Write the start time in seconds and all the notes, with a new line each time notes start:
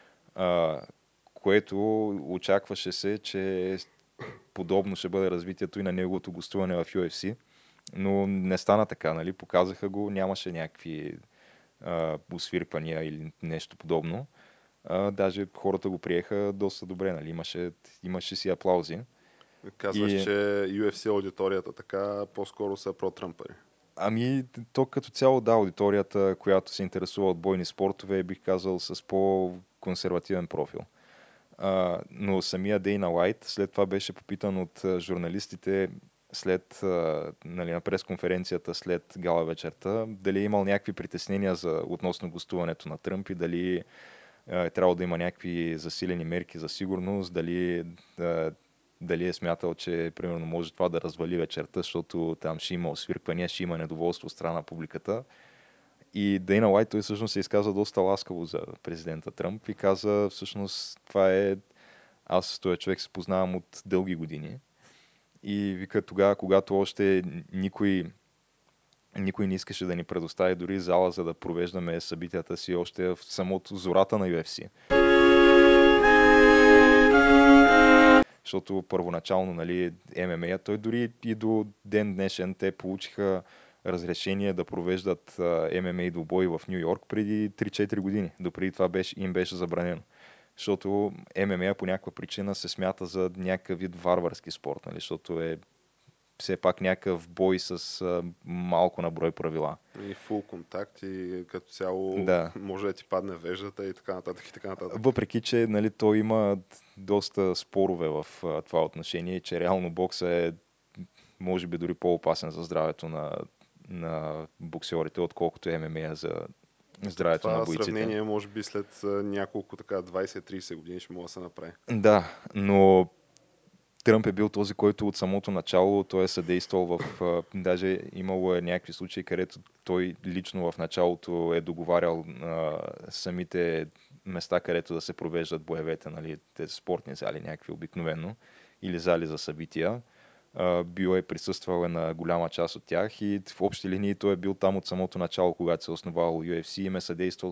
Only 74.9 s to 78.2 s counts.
74.90 C#4 F4 G#4 C#5
76.01 C4 D#4 G#5
77.11 C#4 F5
77.68 C4 D#4